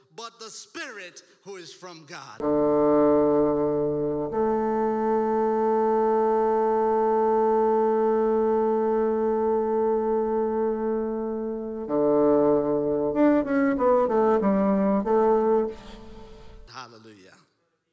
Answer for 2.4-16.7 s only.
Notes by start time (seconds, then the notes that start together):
2.40 D3
4.30 A3
11.87 D3
13.13 D4
13.44 C#4
13.77 B3
14.08 A3
14.40 G3
15.03 A3